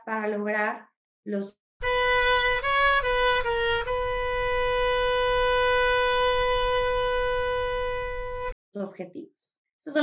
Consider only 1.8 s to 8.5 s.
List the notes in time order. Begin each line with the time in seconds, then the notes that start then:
1.82 B4
2.62 C#5
3.02 B4
3.43 A#4
3.86 B4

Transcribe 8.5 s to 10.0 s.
objetivos. Estos son